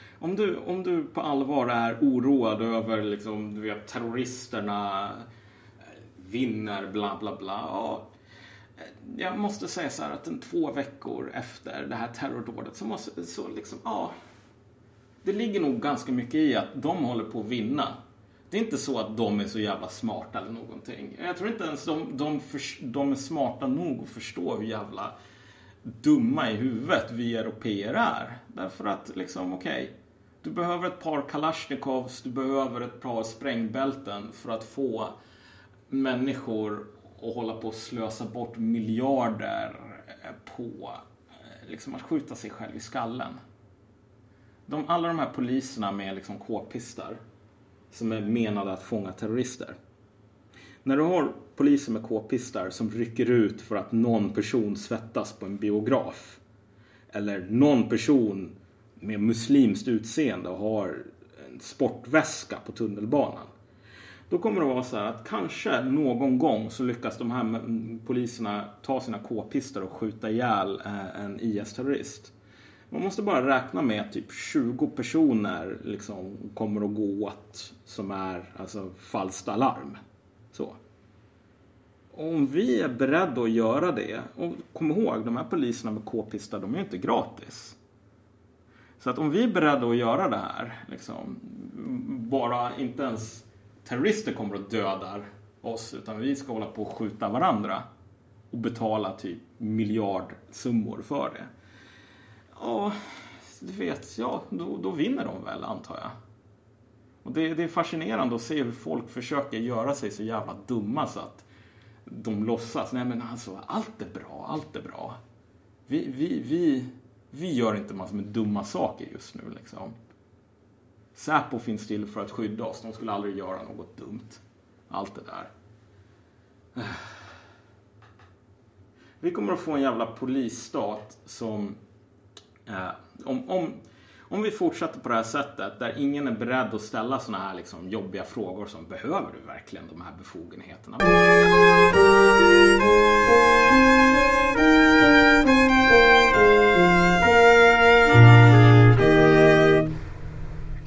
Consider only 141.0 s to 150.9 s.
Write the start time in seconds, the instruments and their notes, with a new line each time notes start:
141.00 tuba F3, viola G#4, trumpet D5, violin G#5
141.51 trumpet C5
141.92 tuba G3, viola G4, trumpet A#4, violin A#5
142.38 viola F4
142.79 tuba G#3, viola D#4, trumpet C5, violin G#5
143.26 tuba A#3
143.69 tuba C4
144.13 tuba C#4
144.54 tuba D#4, trumpet A#4, violin G5
145.01 tuba D4
145.44 tuba C4, trumpet C5, violin G#5
145.68 violin G5
145.89 tuba A#3
146.33 tuba G#3, violin F5
146.74 tuba F3
147.21 tuba A#3, trumpet A#4
148.06 viola D4
148.12 tuba A#2
148.52 trumpet G#4
148.97 tuba D#3, viola A#3, trumpet G4, violin D#5